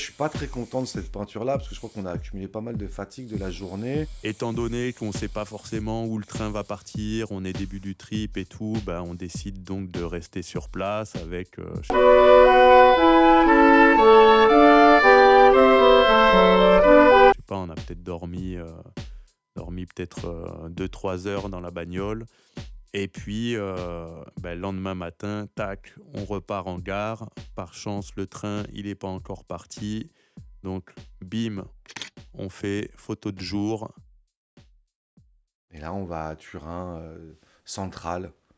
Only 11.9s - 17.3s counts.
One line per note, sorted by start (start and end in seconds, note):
11.90 12.94 B3
11.90 12.93 F#4
11.90 13.46 B4
11.90 12.44 D5
12.44 12.95 F#5
12.96 13.45 E4
12.96 14.00 E4
12.96 13.47 G#5
13.45 13.96 C#4
13.45 13.96 A4
13.45 14.49 A5
13.96 14.48 A3
13.96 15.02 A4
13.96 14.48 C#5
14.48 15.01 D4
14.48 15.51 D5
14.48 15.00 F5
15.01 15.53 B3
15.01 16.05 G4
15.01 15.54 G5
15.52 15.77 C4
15.52 16.81 C5
15.52 16.58 E5
15.77 16.03 B3
16.05 16.31 A3
16.05 16.82 A4
16.31 16.83 F#3
16.58 17.09 D5
16.82 17.32 B3
16.82 17.09 D4
16.82 17.32 B4
17.09 17.32 G4
17.09 17.32 G5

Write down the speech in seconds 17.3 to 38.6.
sais pas, on a peut-être dormi, euh, dormi peut-être 2-3 euh, heures dans la bagnole. Et puis, bah, le lendemain matin, tac, on repart en gare. Par chance, le train, il n'est pas encore parti. Donc, bim, on fait photo de jour. Et là, on va à Turin, euh, central,